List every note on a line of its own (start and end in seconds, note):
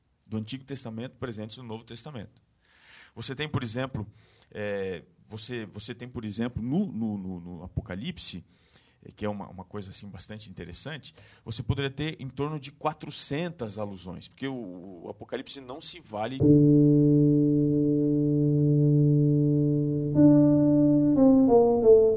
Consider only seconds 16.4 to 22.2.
16.40 20.14 D3
20.14 21.15 D4
21.15 21.48 C4
21.48 21.82 A#3
21.82 22.16 A3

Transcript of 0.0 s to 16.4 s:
do Antigo Testamento presentes no Novo Testamento. Você tem, por exemplo, é, você, você tem, por exemplo, no, no, no, no Apocalipse, que é uma, uma coisa assim bastante interessante, você poderia ter em torno de 400 alusões, porque o, o Apocalipse não se vale